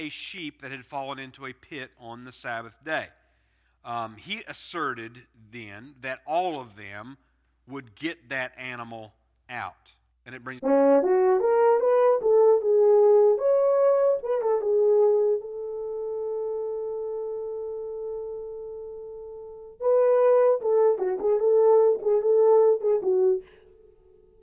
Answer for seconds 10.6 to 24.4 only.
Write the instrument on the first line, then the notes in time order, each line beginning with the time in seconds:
horn
10.63 C#4
11.02 F#4
11.40 A#4
11.80 B4
12.21 A4
12.61 G#4
13.37 C#5
14.23 B4
14.41 A4
14.61 G#4
15.40 A4
19.80 B4
20.61 A4
20.98 F#4
21.19 G#4
21.39 A4
22.02 G#4
22.21 A4
22.80 G#4
23.02 F#4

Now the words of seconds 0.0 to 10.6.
a sheep that had fallen into a pit on the Sabbath day. Um, he asserted then that all of them would get that animal out. And it brings